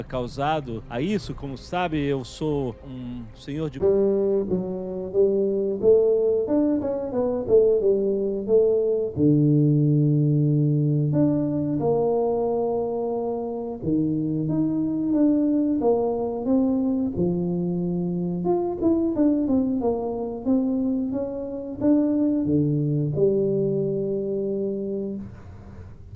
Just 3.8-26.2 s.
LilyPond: \new Staff \with { instrumentName = "tuba" } { \time 4/4 \tempo 4 = 90 g4 fis4 g4 a4 | d'8 cis'8 b8 a8 g4 a4 | d2. d'4 | ais2. dis4 |
dis'4 d'4 ais4 c'4 | f2 f'8 e'8 d'8 c'8 | ais4 c'4 cis'4 d'4 | d4 g2. | }